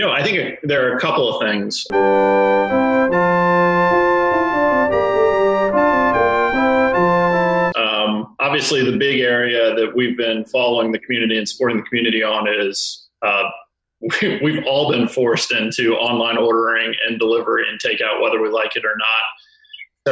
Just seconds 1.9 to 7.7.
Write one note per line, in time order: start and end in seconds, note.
1.90 2.70 G3
1.90 2.69 D4
1.90 2.69 B4
1.90 3.11 G5
2.69 3.09 C4
2.69 3.09 E4
2.69 4.50 C5
3.09 3.90 F3
3.09 4.89 F4
3.09 4.91 A5
3.90 4.30 F4
4.31 4.51 E4
4.51 4.70 D4
4.51 6.53 D5
4.70 4.90 C4
4.89 5.12 A#3
4.89 5.69 G4
4.89 5.71 A#5
5.13 5.31 A3
5.31 5.71 G3
5.72 5.91 D4
5.72 6.52 F4
5.72 6.13 A5
5.91 6.11 C4
6.13 6.52 A#3
6.13 6.93 G5
6.52 6.92 C4
6.52 6.91 E4
6.52 7.72 C5
6.91 7.72 F3
6.91 7.32 F4
6.91 7.72 A5
7.32 7.72 E4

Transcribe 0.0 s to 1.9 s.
know, I think there are a couple of things.